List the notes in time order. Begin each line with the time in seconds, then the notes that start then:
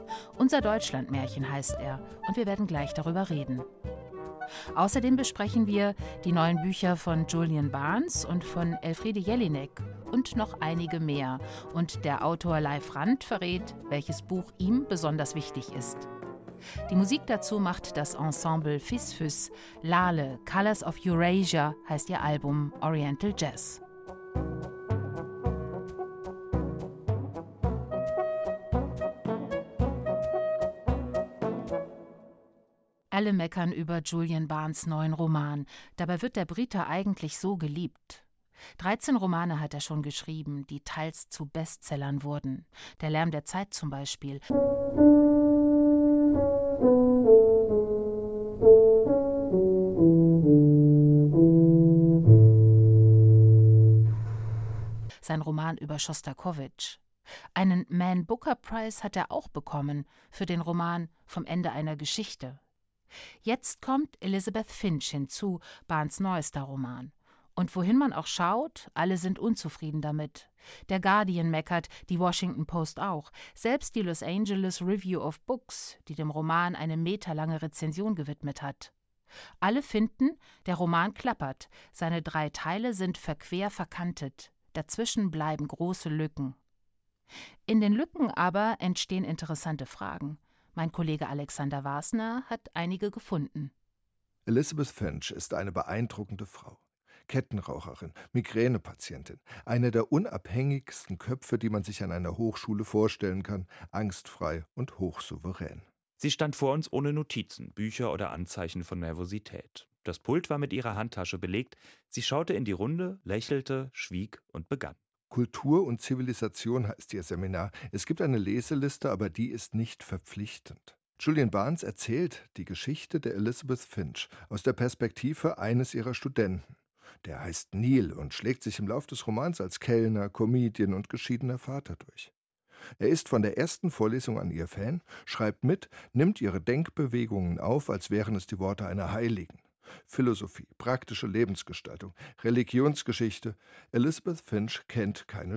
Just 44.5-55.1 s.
44.50 C#4
44.97 D4
46.34 C#4
46.81 B3
47.24 A3
47.69 G#3
48.61 A3
49.06 C#4
49.50 F#3
49.97 E3
50.41 D3
51.33 E3
52.25 A2